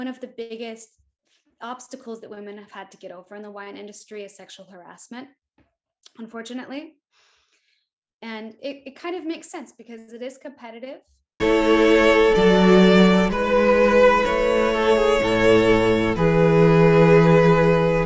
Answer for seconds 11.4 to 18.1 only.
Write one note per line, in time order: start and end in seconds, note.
11.40 12.31 A3
11.40 12.34 E4
11.40 13.31 A4
11.40 12.34 C#5
12.34 13.29 F#3
12.34 13.31 F#4
12.34 13.30 D5
13.29 14.24 G#3
13.29 18.05 E4
13.29 14.25 B4
13.29 14.73 B4
14.25 15.21 A3
14.25 16.15 C#5
14.73 14.96 A4
14.96 15.20 G#4
15.21 16.15 A2
15.21 16.17 A4
16.15 18.05 E3
16.15 18.05 G#4
16.15 18.05 B4